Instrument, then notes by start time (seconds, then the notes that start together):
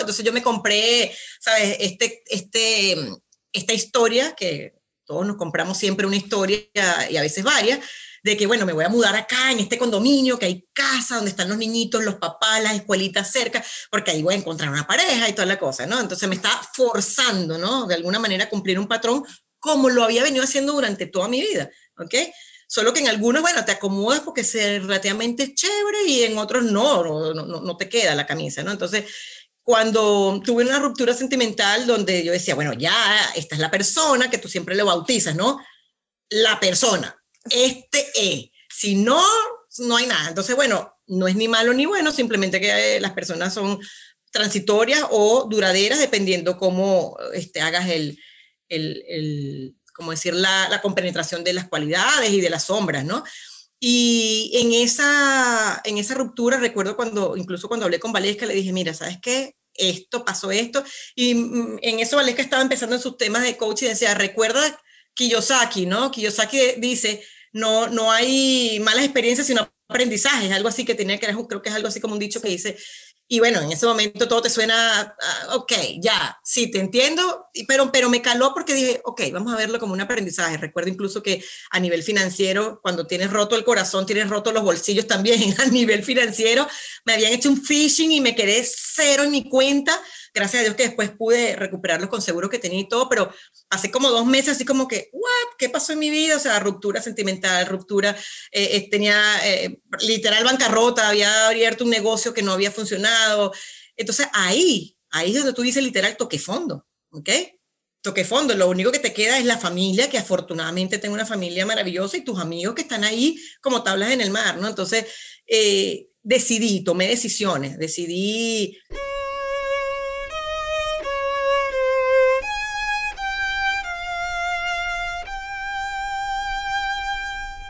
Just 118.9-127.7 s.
violin
118.94 C#5
120.30 D#5
121.03 C#5
121.71 C5
122.42 G#5
123.16 G5
123.83 F5
125.25 G5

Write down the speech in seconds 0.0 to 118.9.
Entonces yo me compré, ¿sabes? Este, este, esta historia, que todos nos compramos siempre una historia y a veces varias, de que, bueno, me voy a mudar acá, en este condominio, que hay casa donde están los niñitos, los papás, las escuelitas cerca, porque ahí voy a encontrar una pareja y toda la cosa, ¿no? Entonces me está forzando, ¿no? De alguna manera cumplir un patrón como lo había venido haciendo durante toda mi vida, ¿ok? Solo que en algunos, bueno, te acomodas porque es relativamente chévere y en otros no, no, no, te queda la camisa, ¿no? Entonces, cuando tuve una ruptura sentimental donde yo decía, bueno, ya, esta es la persona que tú siempre le bautizas, ¿no? La persona, este es. Si no, no hay nada. Entonces, bueno, no es ni malo ni bueno, simplemente que eh, las personas son transitorias o duraderas dependiendo cómo este, hagas el, el, como decir, la, la, compenetración de las cualidades y de las sombras, ¿no? Y en esa, en esa ruptura, recuerdo cuando, incluso cuando hablé con Valesca, le dije, mira, ¿sabes qué? Esto pasó esto. Y mm, en eso Valesca estaba empezando en sus temas de coach y decía, recuerda Kiyosaki, ¿no? Kiyosaki dice, no, no hay malas experiencias, sino aprendizajes, algo así que tenía que, creo que es algo así como un dicho que dice, y bueno, en ese momento todo te suena, uh, ok, ya, sí, te entiendo, pero, pero me caló porque dije, ok, vamos a verlo como un aprendizaje. Recuerdo incluso que a nivel financiero, cuando tienes roto el corazón, tienes roto los bolsillos también. A nivel financiero, me habían hecho un phishing y me quedé cero en mi cuenta gracias a Dios que después pude recuperarlos con seguro que tenía y todo, pero hace como dos meses así como que, ¿what? ¿Qué pasó en mi vida? O sea, ruptura sentimental, ruptura, eh, eh, tenía eh, literal bancarrota, había abierto un negocio que no había funcionado. Entonces ahí, ahí es donde tú dices literal toque fondo, ¿ok? Toque fondo, lo único que te queda es la familia, que afortunadamente tengo una familia maravillosa y tus amigos que están ahí como tablas en el mar, ¿no? Entonces, decidí, tomé decisiones, decidí